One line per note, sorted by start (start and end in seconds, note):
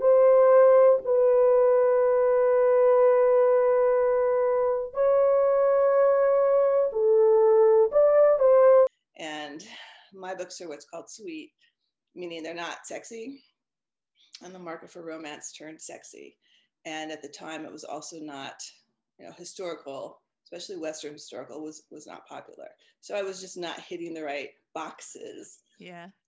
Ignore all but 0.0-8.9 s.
0.00 0.99 C5
1.04 4.94 B4
4.94 6.90 C#5
6.92 7.90 A4
7.91 8.39 D5
8.39 8.87 C5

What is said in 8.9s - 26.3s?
And my books are what's called sweet, meaning they're not sexy. And the market for romance turned sexy. And at the time, it was also not, you know, historical, especially Western historical was was not popular. So I was just not hitting the right boxes. Yeah.